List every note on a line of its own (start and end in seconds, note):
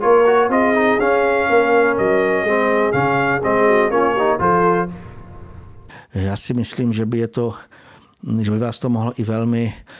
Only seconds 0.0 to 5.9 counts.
0.00 0.49 A#3
0.00 0.24 F4
0.00 0.51 A#4
0.00 0.50 C#5
0.26 0.50 F#4
0.49 0.98 C4
0.49 0.74 F4
0.49 1.49 G#4
0.49 0.99 D#5
0.74 0.99 D#4
0.99 1.48 C#4
0.99 2.47 C#4
0.99 1.97 F5
1.49 1.98 A#3
1.49 2.45 A#4
1.97 2.43 F#3
1.97 2.92 D#5
2.43 2.92 G#3
2.43 2.92 C4
2.43 3.66 G#4
2.92 3.42 C#3
2.92 3.41 C#4
2.92 3.41 F5
3.42 3.90 G#3
3.42 3.91 C4
3.42 3.90 D#5
3.66 3.90 F#4
3.90 4.39 A#3
3.90 4.15 C#4
3.90 4.12 F4
3.90 4.39 C#5
4.12 4.39 D#4
4.12 4.37 G4
4.39 4.88 F3
4.39 4.87 F4
4.39 4.89 A4
4.39 4.89 C5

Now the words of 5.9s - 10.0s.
já si myslím, že by je to že by vás to mohlo i velmi